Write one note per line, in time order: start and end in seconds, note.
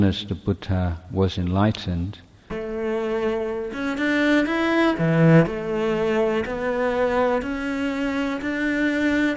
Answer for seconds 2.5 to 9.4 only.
2.50 3.72 A3
3.73 3.98 C#4
3.98 4.45 D4
4.45 4.95 E4
4.98 5.46 E3
5.46 6.44 A3
6.45 7.42 B3
7.42 8.40 C#4
8.41 9.36 D4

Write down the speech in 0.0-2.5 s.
as the Buddha was enlightened,